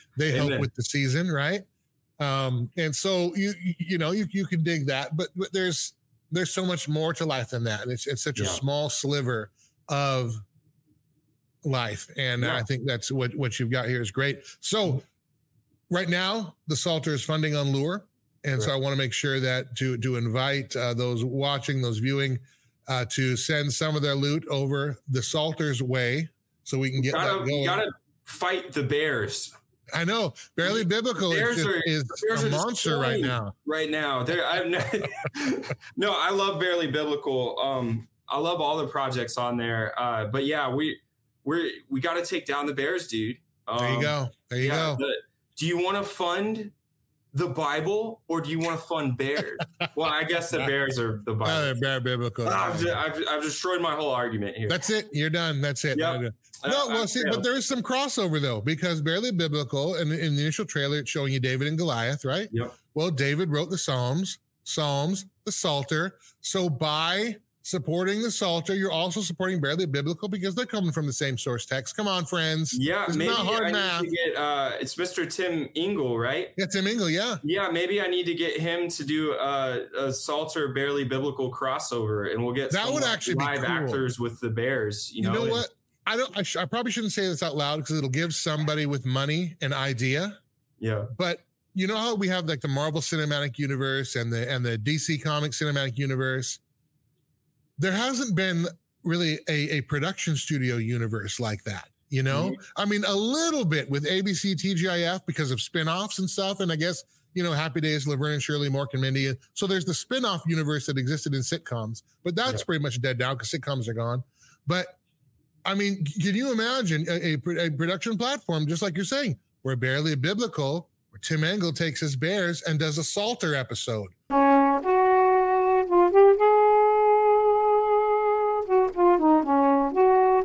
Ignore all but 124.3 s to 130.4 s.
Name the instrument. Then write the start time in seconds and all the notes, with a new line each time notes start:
saxophone
124.30 C#4
124.82 F#4
125.85 F4
126.11 G4
126.36 G#4
128.64 F#4
128.93 F4
129.18 D#4
129.43 C#4
129.92 F#4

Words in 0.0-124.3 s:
they help Amen. with the season, right? Um, and so you you know you you can dig that, but, but there's there's so much more to life than that. And it's it's such yeah. a small sliver of life. And yeah. I think that's what, what you've got here is great. So right now the Psalter is funding on Loor. And so I want to make sure that to, to invite uh, those watching, those viewing, uh, to send some of their loot over the Psalter's way so we can get gotta, that going. gotta fight the bears. I know, barely biblical is, just, are, is a monster right now. Right now, there. I'm not, no, I love barely biblical. Um, I love all the projects on there. Uh, but yeah, we we're we got to take down the Bears, dude. Um, there you go. There you yeah, go. The, do you want to fund the Bible or do you want to fund bears? well, I guess the bears are the Bible. Bear biblical. I've, I've, I've, destroyed my whole argument here. That's it. You're done. That's it. Yep. No, well, see, but there is some crossover though, because barely biblical, and in the initial trailer, it's showing you David and Goliath, right? Yep. Well, David wrote the Psalms, Psalms, the Psalter. So by supporting the Psalter. You're also supporting Barely Biblical because they're coming from the same source text. Come on, friends. Yeah, it's maybe not hard I math. Need to get, uh, it's Mr. Tim Engel, right? Yeah, Tim Engel. Yeah. Yeah, maybe I need to get him to do a, a Psalter Barely Biblical crossover, and we'll get that would actually live cool. actors with the Bears. You know, you know what? I don't. I, sh- I probably shouldn't say this out loud because it'll give somebody with money an idea. Yeah. But you know how we have like the Marvel Cinematic Universe and the and the DC Comic Cinematic Universe. There hasn't been really a, a production studio universe like that. You know, mm-hmm. I mean, a little bit with ABC TGIF because of spin-offs and stuff. And I guess, you know, Happy Days, Laverne and Shirley, Mork and Mindy. So there's the spin-off universe that existed in sitcoms, but that's yeah. pretty much dead now because sitcoms are gone. But I mean, can you imagine a, a, a, production platform, just like you're saying, where barely biblical, where Tim Engel takes his bears and does a Psalter episode?